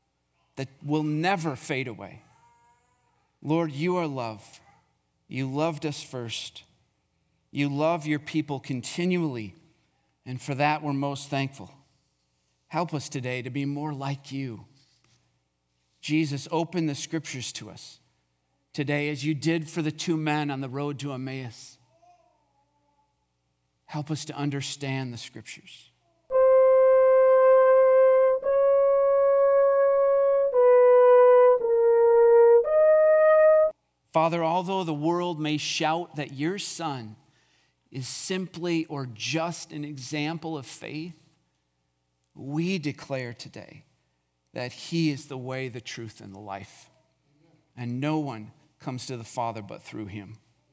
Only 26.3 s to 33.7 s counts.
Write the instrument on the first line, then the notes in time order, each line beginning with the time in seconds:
horn
26.30 C5
28.42 C#5
30.52 B4
31.60 A#4
32.64 D#5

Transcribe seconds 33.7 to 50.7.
Father, although the world may shout that your son is simply or just an example of faith, we declare today that he is the way, the truth, and the life. And no one comes to the Father but through him.